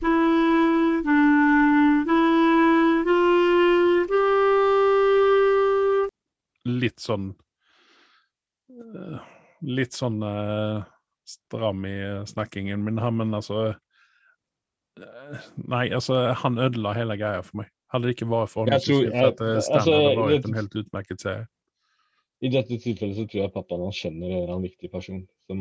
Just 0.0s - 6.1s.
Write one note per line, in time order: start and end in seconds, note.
0.01 1.03 E4
1.04 2.05 D4
2.05 3.04 E4
3.04 4.06 F4
4.08 6.09 G4